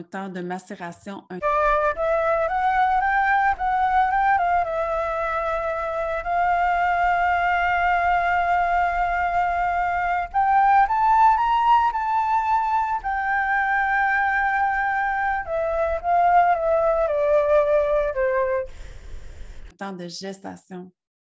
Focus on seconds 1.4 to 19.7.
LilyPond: \new Staff \with { instrumentName = "flute" } { \time 4/4 \tempo 4 = 111 d''4 e''4 fis''4 g''4 | fis''4 g''8 f''8 e''2~ | e''4 f''2.~ | f''1~ |
f''8 g''4 a''4 ais''4 a''8~ | a''4. g''2~ g''8~ | g''2 e''4 f''4 | e''4 d''2 c''4 | }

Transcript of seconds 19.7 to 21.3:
temps de gestation